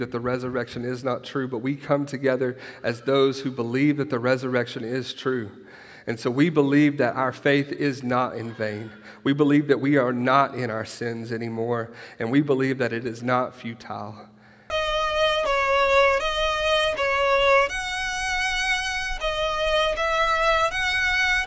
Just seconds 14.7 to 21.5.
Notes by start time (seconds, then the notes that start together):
14.70 D#5
15.45 C#5
16.19 D#5
16.97 C#5
17.69 F#5
19.20 D#5
19.96 E5
20.71 F#5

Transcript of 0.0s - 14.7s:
that the resurrection is not true, but we come together as those who believe that the resurrection is true. And so we believe that our faith is not in vain. We believe that we are not in our sins anymore, and we believe that it is not futile.